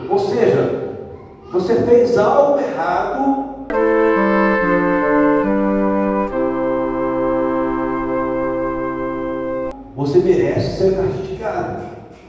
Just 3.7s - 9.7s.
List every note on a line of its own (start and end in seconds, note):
3.70 4.13 A3
3.70 4.59 E4
3.70 5.46 A4
3.70 5.43 C5
4.14 4.57 G3
4.59 4.99 F3
4.59 6.29 D4
4.99 5.42 D3
5.42 6.28 G3
5.42 9.71 G4
5.42 6.29 B4
6.29 9.71 C3
6.29 9.71 E4
6.29 9.71 C5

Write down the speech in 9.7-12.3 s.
você merece ser castigado.